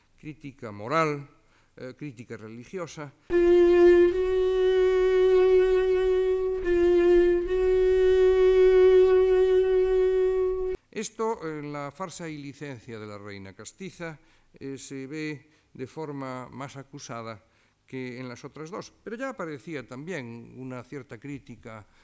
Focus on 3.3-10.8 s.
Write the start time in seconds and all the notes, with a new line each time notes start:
3.30 F4
4.12 F#4
6.63 F4
7.46 F#4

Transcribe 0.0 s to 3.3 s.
crítica moral, eh, crítica religiosa,